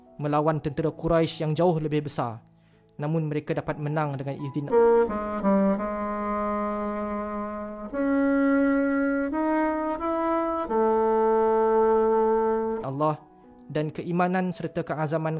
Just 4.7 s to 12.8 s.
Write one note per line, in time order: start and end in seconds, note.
4.70 5.05 A#3
5.08 5.42 G#3
5.42 5.77 G3
5.77 7.89 G#3
7.92 9.31 C#4
9.31 9.99 D#4
9.99 10.68 E4
10.68 12.80 A3